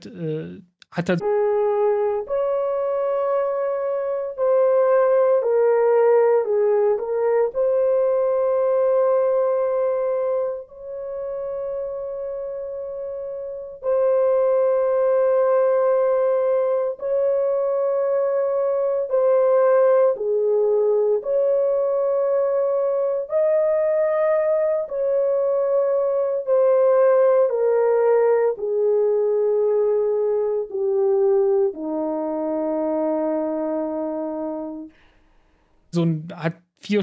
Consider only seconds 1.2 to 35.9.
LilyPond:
\new Staff \with { instrumentName = "horn" } { \time 4/4 \tempo 4 = 57 gis'4 cis''2 c''4 | ais'4 gis'8 ais'8 c''2~ | c''4 cis''2. | c''2. cis''4~ |
cis''4 c''4 gis'4 cis''4~ | cis''4 dis''4. cis''4. | c''4 ais'4 gis'2 | g'4 dis'2. | }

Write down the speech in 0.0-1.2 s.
äh, hat halt